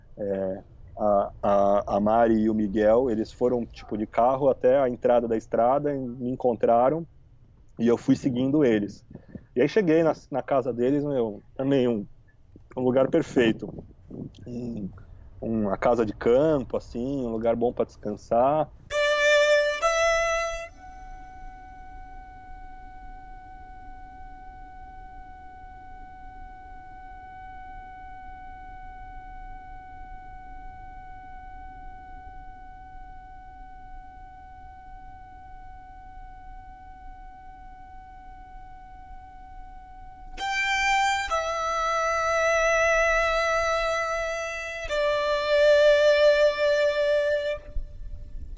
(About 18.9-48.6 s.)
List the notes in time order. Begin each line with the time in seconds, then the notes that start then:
18.91 D5
19.81 E5
20.68 F#5
40.39 G5
41.30 E5
44.89 D5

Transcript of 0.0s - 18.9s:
É, a, a, a, Mari e o Miguel, eles foram tipo de carro até a entrada da estrada, me encontraram e eu fui seguindo eles. E aí cheguei na, na casa deles, meu, também um, um lugar perfeito. Um, uma casa de campo, assim, um lugar bom para descansar.